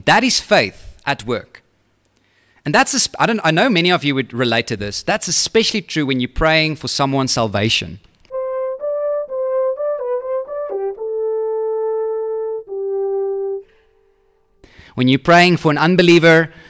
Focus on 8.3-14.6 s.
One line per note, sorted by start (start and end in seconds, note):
8.30 8.78 C5
8.79 9.28 D5
9.28 9.76 C5
9.76 9.99 D5
9.99 10.20 B4
10.20 10.45 C5
10.47 10.70 D5
10.70 10.94 G4
10.97 12.66 A4
12.67 13.64 G4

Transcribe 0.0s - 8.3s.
That is faith at work. And that's, a, I, don't, I know many of you would relate to this. That's especially true when you're praying for someone's salvation.